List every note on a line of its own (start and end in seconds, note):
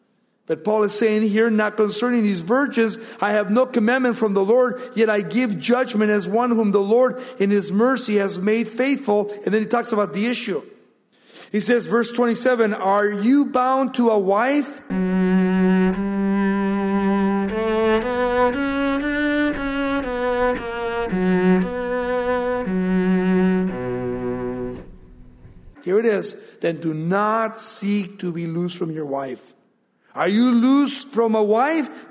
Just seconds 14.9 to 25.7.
14.90 15.93 F#3
15.93 17.49 G3
17.50 18.01 A3
18.01 18.53 B3
18.53 19.01 C#4
19.01 19.52 D4
19.56 20.03 C#4
20.03 20.55 B3
20.58 21.09 A#3
21.11 21.61 F#3
21.61 22.65 B3
22.65 23.68 F#3
23.70 24.74 B2